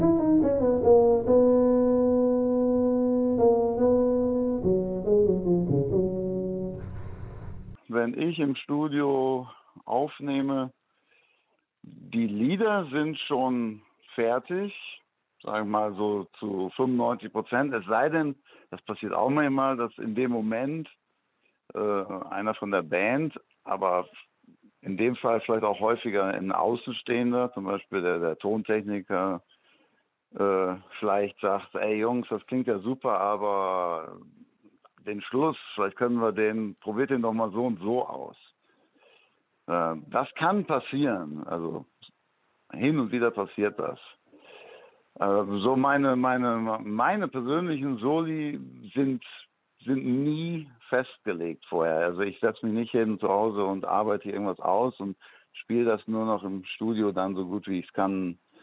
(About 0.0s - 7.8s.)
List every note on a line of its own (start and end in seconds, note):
0.00 0.19 E4
0.19 0.40 D#4
0.42 0.60 C#4
0.60 0.81 B3
0.83 1.25 A#3
1.26 3.38 B3
3.38 3.77 A#3
3.77 4.62 B3
4.63 5.05 F#3
5.05 5.25 G#3
5.25 5.45 F#3
5.45 5.66 F3
5.69 5.90 C#3
5.91 6.76 F#3